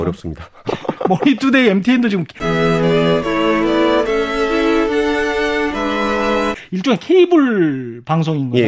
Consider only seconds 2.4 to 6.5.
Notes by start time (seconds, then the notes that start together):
2.40 E3 B3 G#4 E5
2.82 D5
3.22 A3 E4 C#5
3.63 B3 D5
4.05 C#4 A4 E5
4.49 E4
4.87 D4 F#5
5.72 G#3 B4 E5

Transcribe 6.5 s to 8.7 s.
일종의 케이블 방송인 거예요.